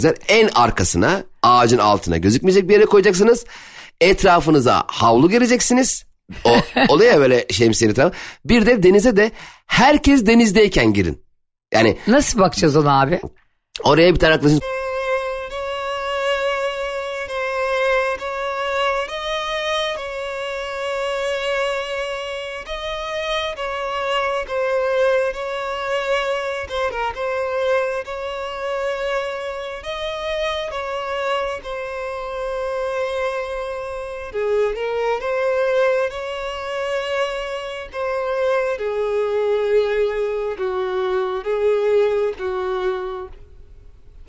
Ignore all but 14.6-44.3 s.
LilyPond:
\new Staff \with { instrumentName = "violin" } { \time 4/4 \tempo 4 = 67 c''4 cis''2 c''4 | cis''4 dis''4 cis''2~ | cis''4 dis''4 cis''4 c''4 | cis''4. c''16 ais'16 c''4 cis''4~ |
cis''4 dis''4 cis''4 c''4~ | c''2 gis'8 ais'8 c''4 | cis''2 c''4 gis'4~ | gis'4 fis'4 gis'4 fis'4 | }